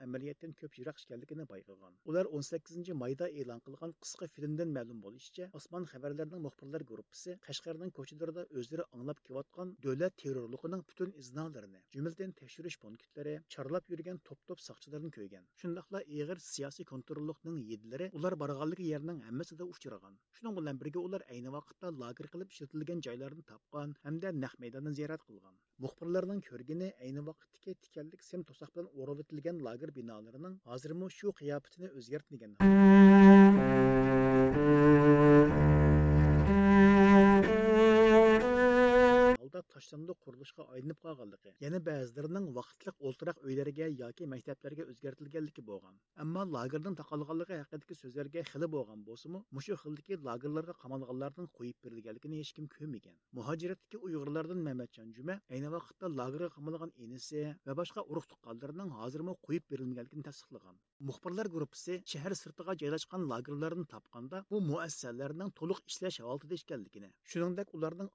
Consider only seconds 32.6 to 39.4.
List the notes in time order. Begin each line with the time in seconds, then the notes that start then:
32.60 G3
33.56 C3
34.53 D3
35.49 D2
36.45 G3
37.46 A3
38.41 B3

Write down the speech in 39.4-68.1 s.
holda tashlandiq qurilishga aylanib qolganligi yana ba'zilarining vaqtliq o'ltiraq uylariga yoki maktablarga o'zgartirilganligi bo'lgan ammo lagerning taqalganligi haqidagi so'zlarga xili bo'lgan bo'lsimi mushu xildagi lagerlarga qamalganlarning qo'yib berilganligini hech kim ko'rmagan. Muhojiratdagi uyg'urlardan mamatjon juma ayni vaqtda lagerga qamalgan enisi va boshqa urug' tuqqanlarning hozirmi qo'yib berilganligini tasdiqlagan. Muxbirlar guruhi shahar sirtiga joylashgan lagerlarni topganda bu muassasalarning to'liq ishlash holatida ekanligini shuningdek ularning